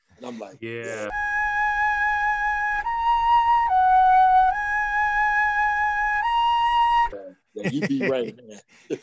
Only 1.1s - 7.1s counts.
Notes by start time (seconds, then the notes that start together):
1.10 G#5
2.83 A#5
3.68 F#5
4.51 G#5
6.22 A#5